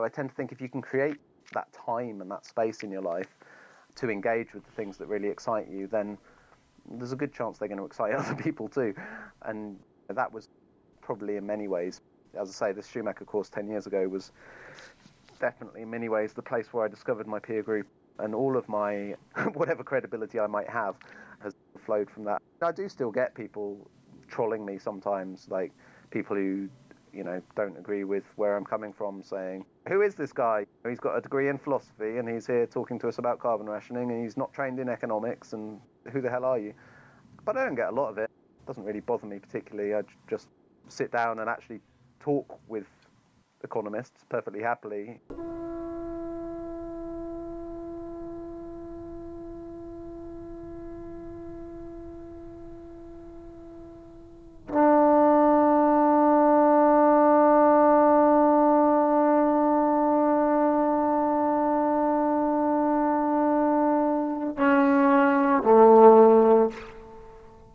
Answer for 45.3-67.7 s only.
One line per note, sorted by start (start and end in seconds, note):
45.30 54.67 E4
54.68 64.57 D4
64.57 65.62 C#4
65.62 66.70 A3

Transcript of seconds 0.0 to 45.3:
I tend to think if you can create that time and that space in your life to engage with the things that really excite you, then there's a good chance they're going to excite other people too. And that was probably in many ways, as I say, this Schumacher course 10 years ago was definitely in many ways the place where I discovered my peer group and all of my whatever credibility I might have has flowed from that. I do still get people trolling me sometimes, like people who you know don't agree with where I'm coming from, saying, "Who is this guy? He's got a degree in philosophy and he's here talking to us about carbon rationing, and he's not trained in economics, and who the hell are you?" But I don't get a lot of it. It doesn't really bother me particularly. I just sit down and actually talk with economists perfectly happily